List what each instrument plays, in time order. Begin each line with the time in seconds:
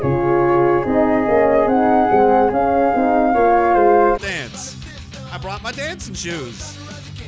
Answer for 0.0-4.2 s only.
0.00 tuba C#3, horn F4, flute G#4 C#5
0.84 tuba C4, horn D#4, flute D#5
1.26 tuba A#3, horn C#4
1.66 tuba C4, horn D#4, flute F#5
2.09 tuba G#3, horn C4
2.51 tuba C#4, horn C#4, flute F5
2.93 tuba C4, horn D#4
3.33 tuba A#3, horn F4, flute C#5
3.74 tuba G#3, flute C5